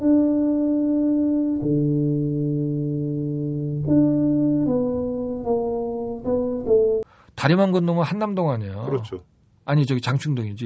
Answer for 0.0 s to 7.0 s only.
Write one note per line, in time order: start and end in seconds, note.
0.00 1.60 D4
1.61 3.81 D3
3.87 4.65 D4
4.65 5.44 B3
5.44 6.24 A#3
6.24 6.64 B3
6.66 7.03 A3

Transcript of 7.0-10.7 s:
다리만 건너면 한남동 아니에요. 그렇죠. 아니 저기 장충동이지.